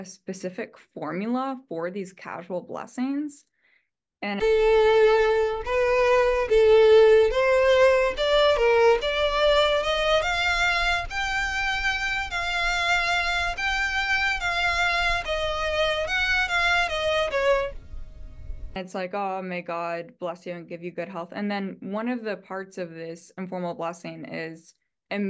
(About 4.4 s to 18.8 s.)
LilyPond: \new Staff \with { instrumentName = "violin" } { \time 4/4 \tempo 4 = 144 a'2. b'4~ | b'4 a'2 c''4~ | c''4 d''4 ais'4 d''4~ | d''4 dis''4 f''2 |
g''2. f''4~ | f''2 g''2 | f''2 dis''2 | fis''4 f''4 dis''4 cis''4 | }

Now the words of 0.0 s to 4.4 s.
specific formula for these casual blessings. And